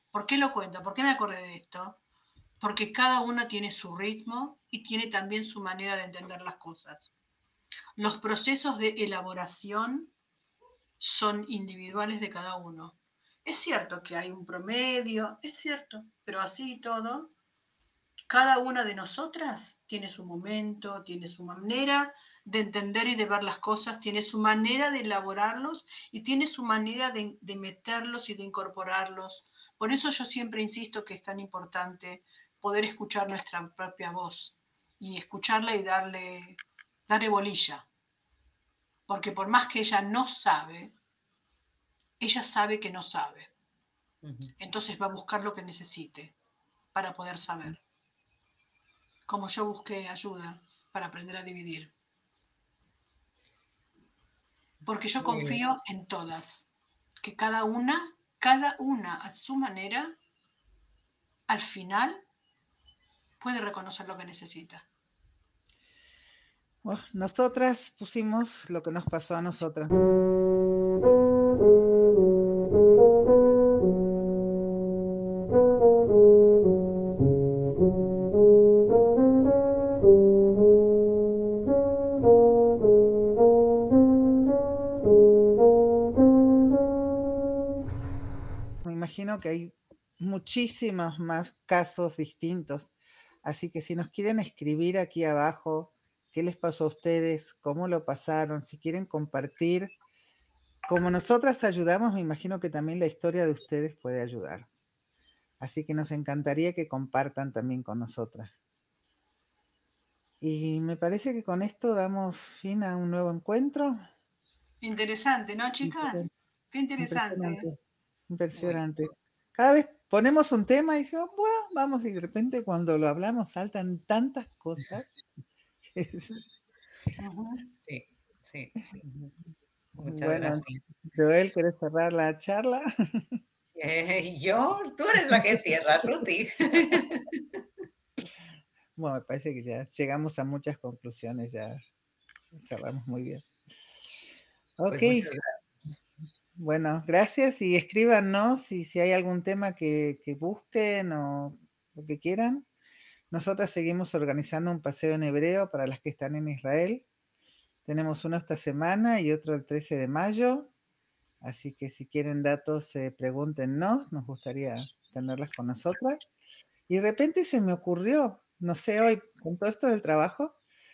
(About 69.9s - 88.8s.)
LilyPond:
\new Staff \with { instrumentName = "tuba" } { \time 4/4 \tempo 4 = 107 fis2 b4 gis4 | fis4 gis8 ais8 b4 fis4~ | fis2 b8 ais8 gis4 | fis4 cis4 fis4 gis4 |
ais8 c'8 cis'4 g4 gis4~ | gis4 cis'4 ais4 gis4 | ais4 c'4 cis'4 gis4 | ais4 c'4 cis'2 | }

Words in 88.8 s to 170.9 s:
Me imagino que hay muchísimos más casos distintos. Así que si nos quieren escribir aquí abajo qué les pasó a ustedes, cómo lo pasaron, si quieren compartir, como nosotras ayudamos, me imagino que también la historia de ustedes puede ayudar. Así que nos encantaría que compartan también con nosotras. Y me parece que con esto damos fin a un nuevo encuentro. Interesante, ¿no, chicas? Qué interesante. Impresionante. Impresionante. Cada vez ponemos un tema y decimos, bueno, vamos, y de repente cuando lo hablamos saltan tantas cosas. sí, sí. Muchas bueno, Joel, ¿quieres cerrar la charla? Eh, yo, tú eres la que cierra, Ruti. bueno, me parece que ya llegamos a muchas conclusiones, ya cerramos muy bien. Pues ok. bueno, gracias y escríbanos si, si hay algún tema que, que busquen o lo que quieran. Nosotras seguimos organizando un paseo en hebreo para las que están en Israel. Tenemos uno esta semana y otro el 13 de mayo. Así que si quieren datos, eh, pregúntenos. Nos gustaría tenerlas con nosotras. Y de repente se me ocurrió, no sé, hoy con todo esto del trabajo,